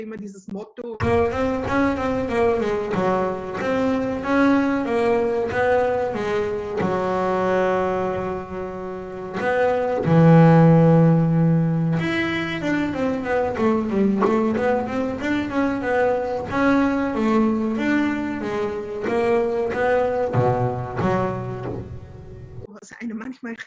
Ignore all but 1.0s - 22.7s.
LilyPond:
\new Staff \with { instrumentName = "double bass" } { \time 4/4 \tempo 4 = 93 ais8 c'8 cis'8 c'8 ais8 gis8 fis4 | c'4 cis'4 ais4 b4 | gis4 fis2.~ | fis4 b4 e2~ |
e4 e'4 d'8 c'8 b8 a8 | g8 a8 b8 c'8 d'8 cis'8 b4 | cis'4 a4 d'4 gis4 | ais4 b4 b,4 fis4 | }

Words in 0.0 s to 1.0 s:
immer dieses Motto,